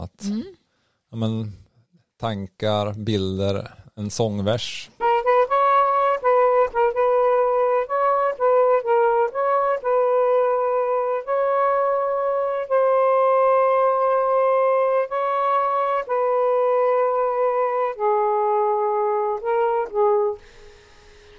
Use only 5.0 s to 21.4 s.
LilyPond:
\new Staff \with { instrumentName = "saxophone" } { \time 4/4 \tempo 4 = 125 ais'8 b'8 cis''4. b'4 ais'8 | b'2 cis''4 b'4 | ais'4 cis''4 b'2~ | b'4 cis''2. |
c''1~ | c''4 cis''2 b'4~ | b'2. gis'4~ | gis'2 ais'4 gis'4 | }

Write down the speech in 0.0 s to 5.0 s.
Att, mm. ja, men, tankar, bilder, en sångvers.